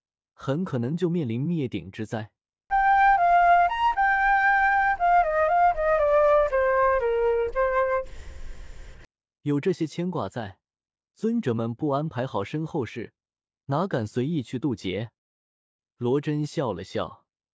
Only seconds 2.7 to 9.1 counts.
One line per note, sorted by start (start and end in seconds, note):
2.70 3.17 G5
3.17 3.68 F5
3.68 3.94 A#5
3.95 4.97 G5
4.99 5.23 F5
5.23 5.48 D#5
5.48 5.74 F5
5.74 5.98 D#5
5.98 6.49 D5
6.51 6.99 C5
6.99 7.50 A#4
7.54 8.05 C5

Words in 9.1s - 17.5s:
有这些牵挂在，尊者们不安排好身后事，哪敢随意去渡劫？罗真笑了笑，